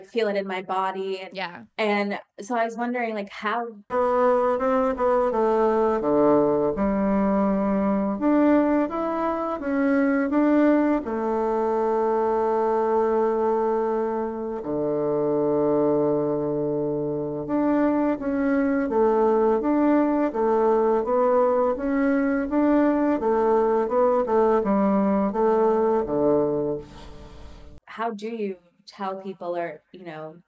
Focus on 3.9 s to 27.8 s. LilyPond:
\new Staff \with { instrumentName = "bassoon" } { \time 4/4 \tempo 4 = 84 b4 c'8 b8 a4 d4 | g2 d'4 e'4 | cis'4 d'4 a2~ | a2. d4~ |
d2. d'4 | cis'4 a4 d'4 a4 | b4 cis'4 d'4 a4 | b8 a8 g4 a4 d4 | }